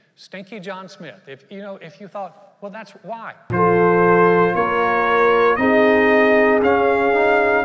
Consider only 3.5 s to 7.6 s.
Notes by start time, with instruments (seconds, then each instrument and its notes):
3.50 tuba F3, trombone F4, horn A4, trumpet C5
4.55 tuba A#3, horn A#4, trumpet C#5
5.56 tuba C4, trombone D#4, horn G#4, trumpet D#5
6.61 tuba C#4, trombone C#4, trumpet F5
7.12 trombone D#4